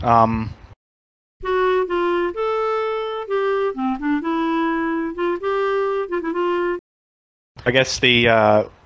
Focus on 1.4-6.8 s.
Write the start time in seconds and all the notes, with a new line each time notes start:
1.42 F#4
1.86 F4
2.34 A4
3.27 G4
3.74 C4
3.99 D4
4.21 E4
5.14 F4
5.40 G4
6.08 F4
6.21 E4
6.32 F4